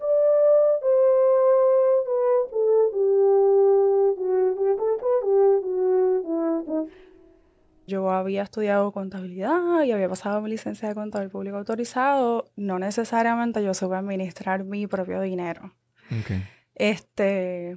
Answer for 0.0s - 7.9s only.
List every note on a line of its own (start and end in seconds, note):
0.00 0.81 D5
0.81 2.05 C5
2.05 2.47 B4
2.52 2.92 A4
2.92 4.16 G4
4.16 4.56 F#4
4.56 4.77 G4
4.78 4.99 A4
5.02 5.22 B4
5.22 5.61 G4
5.61 6.23 F#4
6.23 6.65 E4
6.66 6.87 D#4